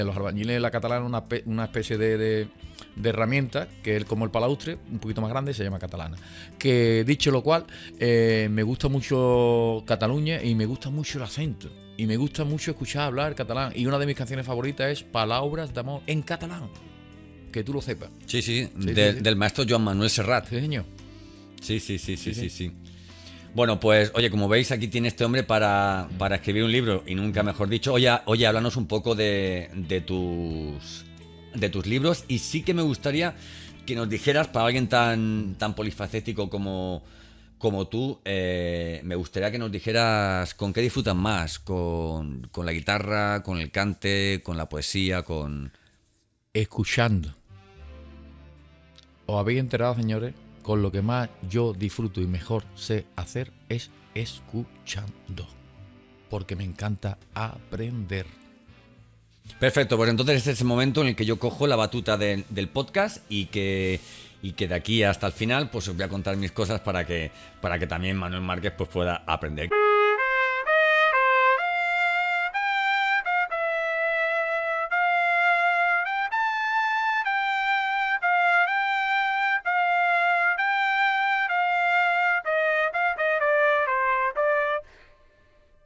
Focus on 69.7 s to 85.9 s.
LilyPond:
\new Staff \with { instrumentName = "trumpet" } { \time 4/4 \tempo 4 = 127 gis'4 c''4 dis''4 c''4 | f''2 g''4. f''8 | e''2. f''4~ | f''4. g''8 a''2 |
g''2 f''4 g''4~ | g''4 f''2 g''4~ | g''4 f''2 dis''4 | f''8 dis''8 d''4 c''4 d''4 | }